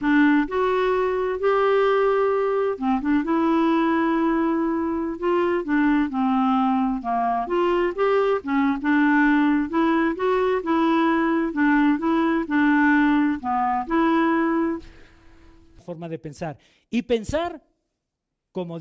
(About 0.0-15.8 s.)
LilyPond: \new Staff \with { instrumentName = "clarinet" } { \time 4/4 \tempo 4 = 130 d'4 fis'2 g'4~ | g'2 c'8 d'8 e'4~ | e'2.~ e'16 f'8.~ | f'16 d'4 c'2 ais8.~ |
ais16 f'4 g'4 cis'8. d'4~ | d'4 e'4 fis'4 e'4~ | e'4 d'4 e'4 d'4~ | d'4 b4 e'2 | }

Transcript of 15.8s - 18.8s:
forma de pensar y pensar como